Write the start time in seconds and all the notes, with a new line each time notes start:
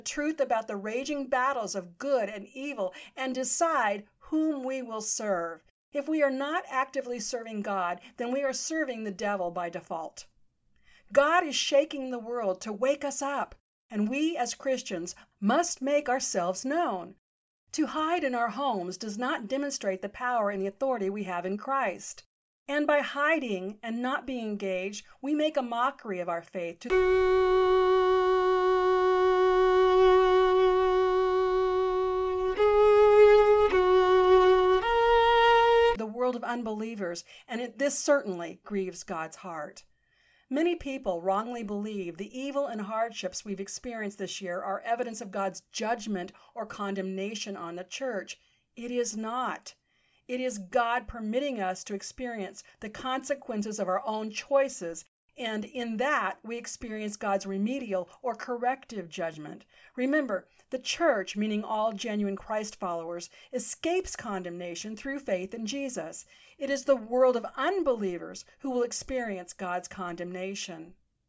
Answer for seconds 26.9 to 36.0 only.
26.90 F#4
32.57 G#4
33.72 F#4
34.81 A#4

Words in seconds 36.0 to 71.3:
the world of unbelievers, and it, this certainly grieves God's heart. Many people wrongly believe the evil and hardships we've experienced this year are evidence of God's judgment or condemnation on the church. It is not. It is God permitting us to experience the consequences of our own choices and in that, we experience God's remedial or corrective judgment. Remember, the church, meaning all genuine Christ followers, escapes condemnation through faith in Jesus. It is the world of unbelievers who will experience God's condemnation.